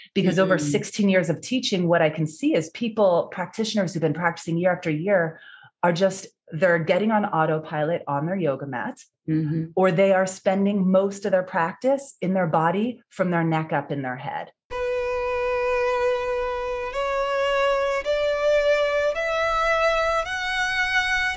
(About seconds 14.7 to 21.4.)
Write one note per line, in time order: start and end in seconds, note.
14.71 16.92 B4
16.92 18.03 C#5
18.04 19.14 D5
19.14 20.25 E5
20.25 21.36 F#5